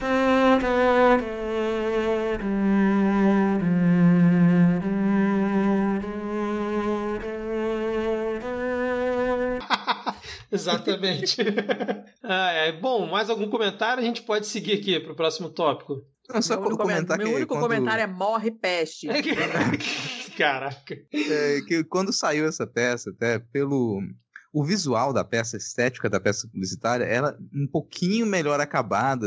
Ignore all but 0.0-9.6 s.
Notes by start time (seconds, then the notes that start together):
0.00 C4
0.61 B3
1.19 A3
2.39 G3
3.61 F3
4.81 G3
6.00 G#3
7.21 A3
8.41 B3